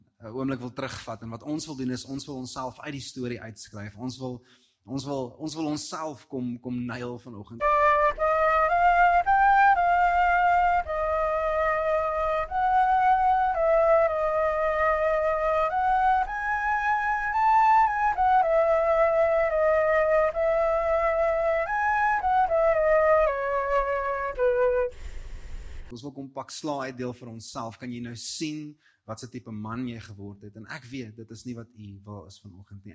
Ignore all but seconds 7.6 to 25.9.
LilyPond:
\new Staff \with { instrumentName = "flute" } { \time 4/4 \tempo 4 = 111 d''4 dis''4 f''4 g''4 | f''2 dis''2~ | dis''4 fis''2 e''4 | dis''2. fis''4 |
gis''2 a''4 gis''8 fis''8 | e''2 dis''4. e''8~ | e''2 gis''4 fis''8 e''8 | dis''4 cis''2 b'4 | }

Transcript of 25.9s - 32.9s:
Ons wil kom pak slaai uitdeel vir onsself. Kan jy nou sien wat se tipe man jy geword het? En ek weet dit is nie wat u wil is vanoggend nie.